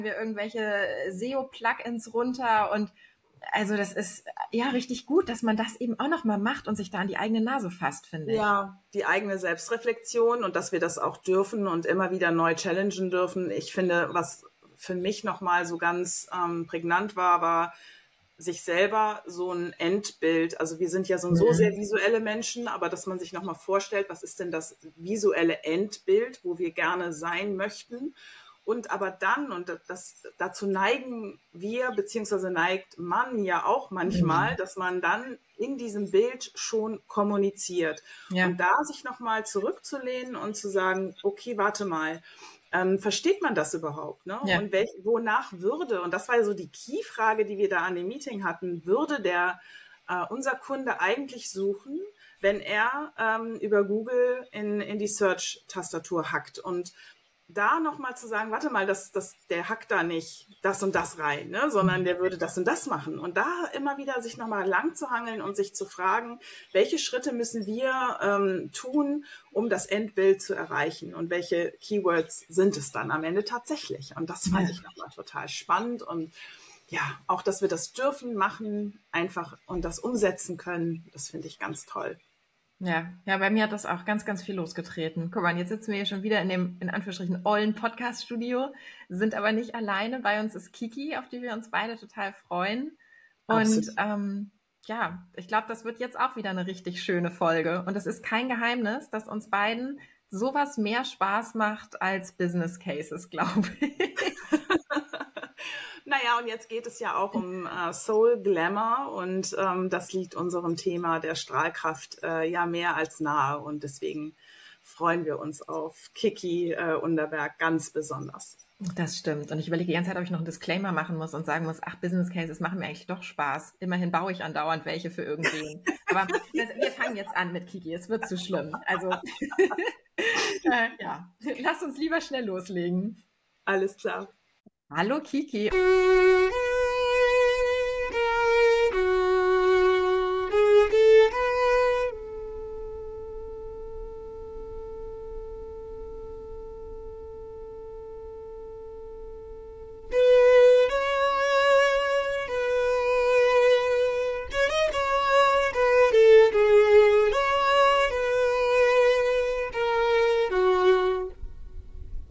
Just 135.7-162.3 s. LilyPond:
\new Staff \with { instrumentName = "violin" } { \time 4/4 \tempo 4 = 75 fis'4 b'2 ais'4 | fis'2 gis'8 a'8 b'4 | a'1~ | a'1~ |
a'2 b'4 cis''4~ | cis''4 b'2~ b'8 cis''16 dis''16 | cis''4 b'8 a'8 gis'4 cis''4 | b'2 ais'4 fis'4 | }